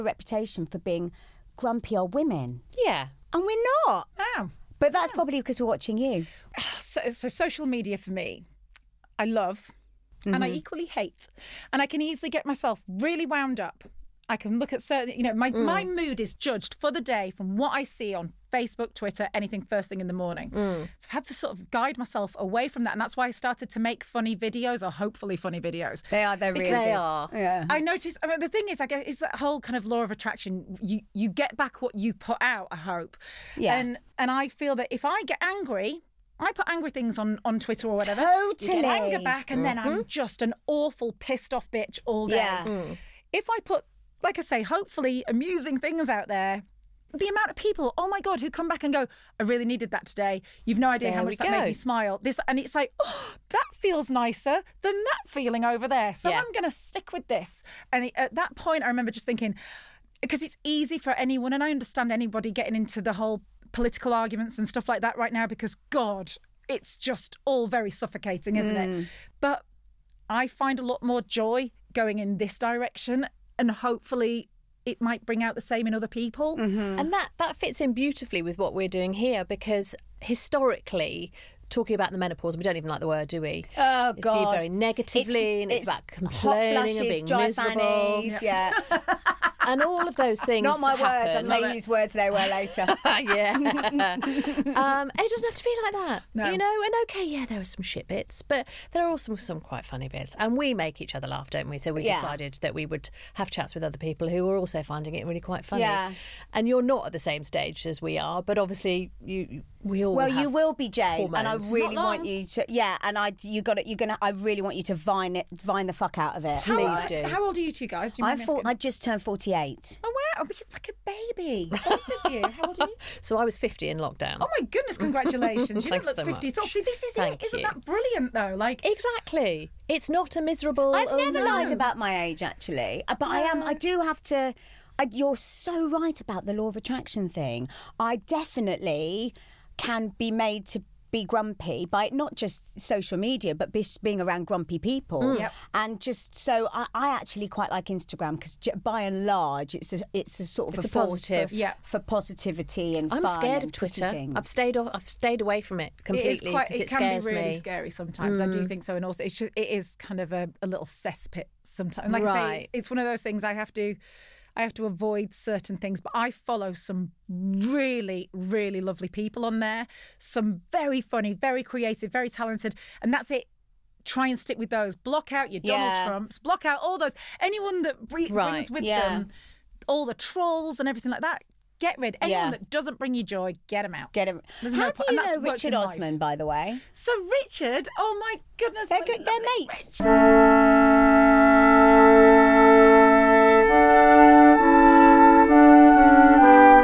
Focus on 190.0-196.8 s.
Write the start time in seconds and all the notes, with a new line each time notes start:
190.00 A3 C#4 A4 E5
193.66 D4 F#5
194.54 C#4 E4 A5
195.46 D4 F#5
195.95 C#4
196.35 B3 G4 G5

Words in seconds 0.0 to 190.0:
a reputation for being grumpy old women. yeah. And we're not. Wow. But that's probably because we're watching you. so, so social media for me, I love and Mm-hmm. I equally hate. And I can easily get myself really wound up. I can look at certain, you know, my, Mm. my mood is judged for the day from what I see on Facebook, Twitter, anything first thing in the morning. Mm. So I've had to sort of guide myself away from that. And that's why I started to make funny videos or hopefully funny videos. They are, they're really. They are. Yeah. I notice. I mean, the thing is, I guess, is that whole kind of law of attraction. You you get back what you put out. I hope. Yeah. And and I feel that if I get angry. I put angry things on, on Twitter or whatever. You Totally. get anger back, and then I'm just an awful, pissed off bitch all day. Yeah. If I put, like I say, hopefully amusing things out there, the amount of people, oh my God, who come back and go, I really needed that today. You've no idea how much that made me smile. This and it's like, oh, that feels nicer than that feeling over there. So Yeah. I'm going to stick with this. And at that point, I remember just thinking, because it's easy for anyone, and I understand anybody getting into the whole political arguments and stuff like that right now because God, it's just all very suffocating, isn't Mm. it? But I find a lot more joy going in this direction, and hopefully, it might bring out the same in other people. Mm-hmm. And that that fits in beautifully with what we're doing here because historically talking about the menopause we don't even like the word do we Oh it's God! very negatively and it's, about hot complaining flushes, and being dry miserable fannies, yeah. and all of those things Not my words. I may use words they were later. yeah. um, and it doesn't have to be like that. No. You know, and okay, yeah, there are some shit bits, but there are also some quite funny bits. And we make each other laugh, don't we? So we Yeah. decided that we would have chats with other people who are also finding it really quite funny. Yeah. And you're not at the same stage as we are, but obviously you we all Well, you will be, Jane, and I really want you to. Yeah, and I, you got it. You're gonna. I really want you to vine it, vine the fuck out of it. Please do. How old are you two guys? Do you I thought asking? I just turned 48. Oh wow, like a baby. Both of you. How old are you? So I was 50 in lockdown. Oh my goodness, congratulations. You don't look so 50 at all. See, this is Thank it. Isn't you. that brilliant though? Like Exactly. It's not a miserable. I've oh, never no. lied about my age, actually, Uh, but I am. I do have to. I, you're so right about the law of attraction thing. I definitely can be made to be grumpy by not just social media, but be, being around grumpy people. Mm. Yep. And just so I, I actually quite like Instagram because by and large, it's a, it's a sort of It's a, a positive. for, Yeah. for positivity and I'm fun scared of and putting Twitter. things. I've stayed off. I've stayed away from it it is completely quite it, it, can be really me. Mm. scary sometimes. I do think so. And also it's just, it is kind of a, a little cesspit sometimes. Like I say, Right. it's, it's one of those things I have to I have to avoid certain things, but I follow some really, really lovely people on there. Some very funny, very creative, very talented, and that's it. Try and stick with those. Block out your Donald Yeah. Trumps. Block out all those. Anyone that bre- Right. brings with Yeah. them all the trolls and everything like that. Get rid. Anyone Yeah. that doesn't bring you joy, get them out. Get it. There's How no do you that's know Richard. Osman, by the way? So Richard, oh my goodness, They're good- they're mates.